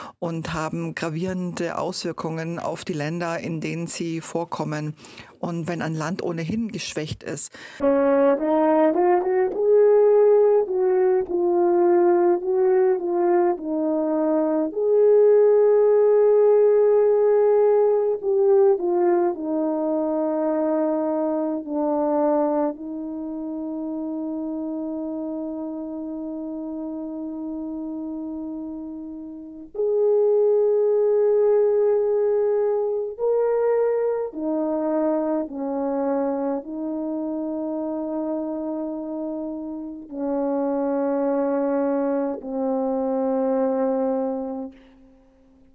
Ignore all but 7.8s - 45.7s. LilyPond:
\new Staff \with { instrumentName = "horn" } { \time 4/4 \tempo 4 = 52 cis'8 dis'8 f'16 fis'16 gis'4 fis'8 f'4 | fis'8 f'8 dis'4 gis'2~ | gis'4 g'8 f'8 dis'2 | d'4 dis'2.~ |
dis'2. gis'4~ | gis'2 ais'4 dis'4 | cis'4 dis'2. | cis'2 c'2 | }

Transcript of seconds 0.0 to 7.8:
und haben gravierende Auswirkungen auf die Länder, in denen sie vorkommen. Und wenn ein Land ohnehin geschwächt ist,